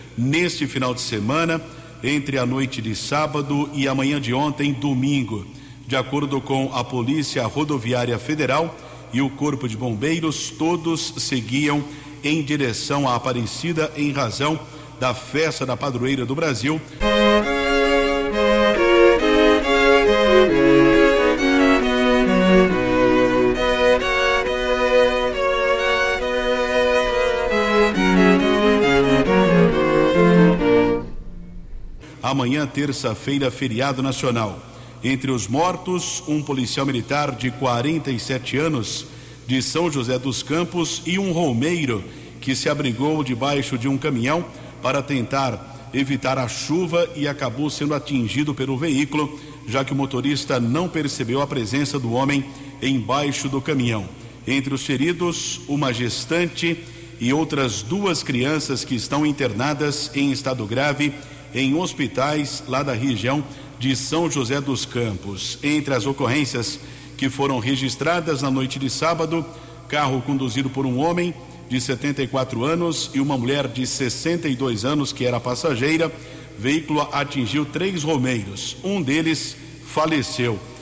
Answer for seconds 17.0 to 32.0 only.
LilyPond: <<
  \new Staff \with { instrumentName = "violin" } { \time 4/4 \tempo 4 = 137 dis''4 f''2 dis''4 | cis''4 dis''4 f''4 dis''4 | cis''2 fis''8 e''8 dis''4 | cis''4 b'2 dis''4 |
fis''4 dis''2 cis''4 | fis''4 dis''2. | e''4 fis''8 e''8 dis''4 f''8 dis''8 | cis''4 c''2 ais'4 | }
  \new Staff \with { instrumentName = "violin" } { \time 4/4 c''4 cis''2 c''4 | ais'4 gis'4 cis''4 c''4 | gis'2 fis'2~ | fis'2. b'4 |
cis''4 b'2 cis''4~ | cis''4 b'2.~ | b'4 ais'8 gis'8 fis'8 gis'4. | ais'8 gis'8 fis'4 f'8 dis'8 d'4 | }
  \new Staff \with { instrumentName = "viola" } { \time 4/4 gis'1 | f'4 dis'4 gis'4. fis'8 | e'4. dis'8 cis'4 b4~ | b8 ais8 dis'2 fis'4~ |
fis'1~ | fis'1 | gis'4 cis'4. c'8 cis'8 c'8 | ais2 a4 ais4 | }
  \new Staff \with { instrumentName = "cello" } { \time 4/4 gis4 cis'2 gis4 | ais4 c'4 cis'4 gis4 | cis4 cis'8 b8 ais4 b4 | fis4 b,2 b4 |
ais4 b2 ais4~ | ais4 b2 ais4 | gis4 fis4 gis4 cis4 | fis8 f8 dis4 f4 ais,4 | }
>>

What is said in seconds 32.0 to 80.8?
amanhã, terça-feira, feriado nacional. Entre os mortos, um policial militar de 47 anos de São José dos Campos e um romeiro que se abrigou debaixo de um caminhão para tentar evitar a chuva e acabou sendo atingido pelo veículo, já que o motorista não percebeu a presença do homem embaixo do caminhão. Entre os feridos, uma gestante e outras duas crianças que estão internadas em estado grave em hospitais lá da região de São José dos Campos. Entre as ocorrências que foram registradas na noite de sábado, carro conduzido por um homem de 74 anos e uma mulher de 62 anos que era passageira. Veículo atingiu três romeiros. Um deles faleceu.